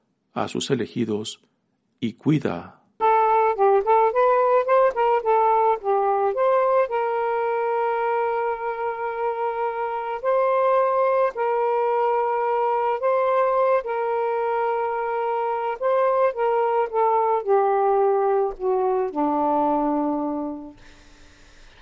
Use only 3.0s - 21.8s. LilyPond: \new Staff \with { instrumentName = "saxophone" } { \time 4/4 \tempo 4 = 108 a'4 g'8 a'8 b'4 c''8 ais'8 | a'4 g'4 c''4 ais'4~ | ais'1~ | ais'4 c''2 ais'4~ |
ais'2 c''4. ais'8~ | ais'2. c''4 | ais'4 a'4 g'2 | fis'4 d'2. | }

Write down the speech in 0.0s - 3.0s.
a sus elegidos y cuida